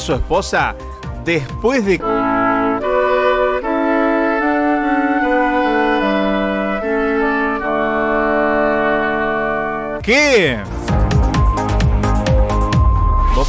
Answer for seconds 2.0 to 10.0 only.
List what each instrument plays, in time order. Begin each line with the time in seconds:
2.00 bassoon A2, clarinet C#4, oboe E4, flute A4
2.79 bassoon B3, clarinet F#4, oboe B4, flute D5
3.61 bassoon C#4, clarinet E4, oboe A4, flute E5
4.38 clarinet D4, bassoon D4, flute F#5
4.81 bassoon C#4
5.21 bassoon B3, oboe B4
5.63 bassoon A3
5.99 bassoon G3, flute E5
6.80 bassoon A3, clarinet C#4, oboe A4
7.20 flute D5
7.59 bassoon D3, clarinet A3, oboe F#4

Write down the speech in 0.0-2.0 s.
su esposa después de